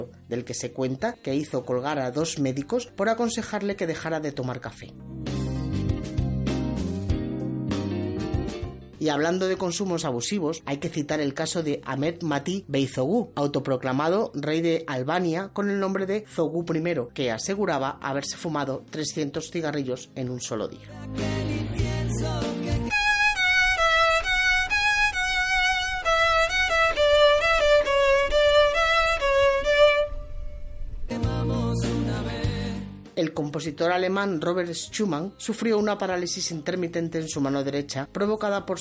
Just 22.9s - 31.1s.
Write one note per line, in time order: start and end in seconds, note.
22.90 23.35 G#5
23.35 23.77 F#5
23.77 24.22 E5
24.23 24.69 F#5
24.70 25.12 G#5
25.12 26.03 F#5
26.04 26.49 E5
26.49 26.69 F#5
26.69 26.92 E5
26.96 27.41 D5
27.41 27.60 E5
27.60 27.82 D5
27.85 28.30 C#5
28.30 28.74 D5
28.74 29.19 E5
29.20 29.64 C#5
29.64 30.09 D5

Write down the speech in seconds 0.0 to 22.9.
del que se cuenta que hizo colgar a dos médicos por aconsejarle que dejara de tomar café. Y hablando de consumos abusivos, hay que citar el caso de Ahmed Mati Beyzogu, autoproclamado rey de Albania con el nombre de Zogu I, que aseguraba haberse fumado 300 cigarrillos en un solo día.